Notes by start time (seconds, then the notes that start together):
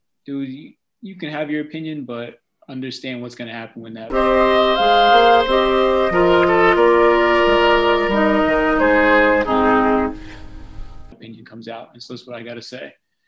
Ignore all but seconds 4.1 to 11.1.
4.10 C4 G4 C5 D#5
4.75 G#3 G#4 F5
5.11 A#3
5.46 C4 G4 D#5
6.10 F3 F4 A#4
6.47 A4
6.75 A#3 A#4 D5
7.46 G#3
8.07 G3 D#4 D#5
8.46 D#3
8.79 G#3 G#4 C5
9.44 G#2 C4 D#4 G#4